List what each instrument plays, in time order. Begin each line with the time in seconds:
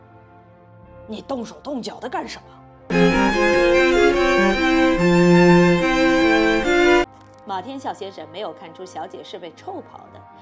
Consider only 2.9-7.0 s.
2.90 cello F3, viola C4, violin G#4 G#5
3.11 cello G3, violin A#4
3.32 cello G#3, viola F4, violin C5
3.56 cello A#3
3.73 cello C4, violin G5
3.91 violin G#4 F5
3.98 cello C#4
4.11 cello C4, violin C#5 G5
4.37 cello G3
4.54 cello C4, viola E4, violin C5
4.96 cello F3, viola F4, violin A5
5.79 cello C4, viola E4, violin G5
6.21 cello A3
6.63 cello D4, viola F4, violin F5
6.83 violin B4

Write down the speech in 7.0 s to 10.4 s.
马天笑先生没有看出小姐是被臭跑的，